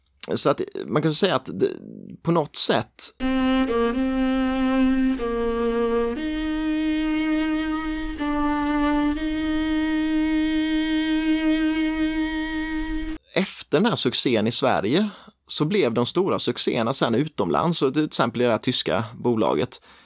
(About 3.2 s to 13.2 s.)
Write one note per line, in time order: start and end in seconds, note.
3.20 3.68 C4
3.68 3.93 A#3
3.93 5.18 C4
5.18 6.16 A#3
6.16 8.16 D#4
8.18 9.15 D4
9.15 13.15 D#4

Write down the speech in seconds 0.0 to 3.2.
så att man kan säga att det, på något sätt